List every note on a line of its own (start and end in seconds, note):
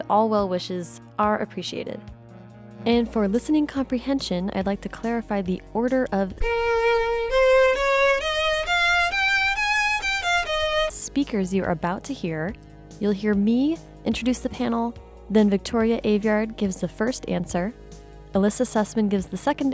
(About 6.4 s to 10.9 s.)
6.41 7.30 A#4
7.30 7.75 C5
7.75 8.20 C#5
8.20 8.65 D#5
8.66 9.11 F5
9.11 9.55 G5
9.55 10.00 G#5
10.02 10.22 G5
10.22 10.45 F5
10.45 10.89 D#5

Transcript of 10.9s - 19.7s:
speakers you are about to hear. You'll hear me introduce the panel, then Victoria Aveyard gives the first answer, Elissa Sussman gives the second